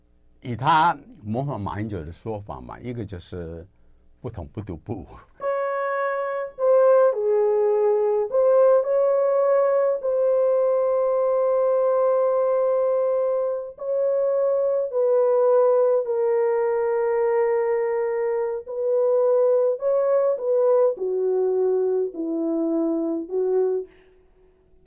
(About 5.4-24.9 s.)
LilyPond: \new Staff \with { instrumentName = "horn" } { \time 4/4 \tempo 4 = 104 cis''2 c''4 gis'4~ | gis'4 c''4 cis''2 | c''1~ | c''2~ c''8 cis''4.~ |
cis''8 b'2 ais'4.~ | ais'2. b'4~ | b'4 cis''4 b'4 fis'4~ | fis'4 e'2 fis'4 | }